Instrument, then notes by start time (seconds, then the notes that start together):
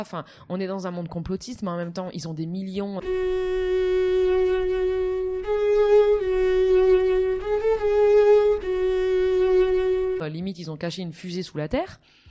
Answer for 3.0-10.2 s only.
viola
3.03 F#4
5.43 G#4
6.20 F#4
7.41 G#4
7.60 A4
7.78 G#4
8.62 F#4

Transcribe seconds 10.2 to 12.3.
euh, limite ils ont caché une fusée sous la terre.